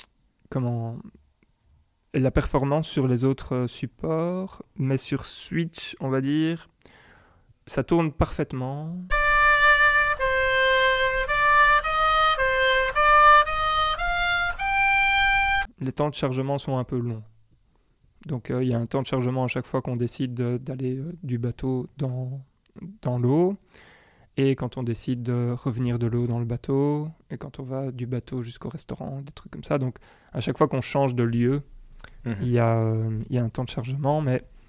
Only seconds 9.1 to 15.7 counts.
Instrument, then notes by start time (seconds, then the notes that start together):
oboe
9.10 D5
10.19 C5
11.27 D5
11.83 D#5
12.37 C5
12.94 D5
13.45 D#5
13.97 F5
14.58 G5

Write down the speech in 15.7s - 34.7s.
Les temps de chargement sont un peu longs. Donc euh, il y a un temps de chargement à chaque fois qu'on décide de- d'aller euh, du bateau dans, dans l'eau. Et quand on décide de revenir de l'eau dans le bateau. Et quand on va du bateau jusqu'au restaurant, des trucs comme ça. Donc à chaque fois qu'on change de lieu, Mhm. il y, a, euh, y a un temps de chargement. Mais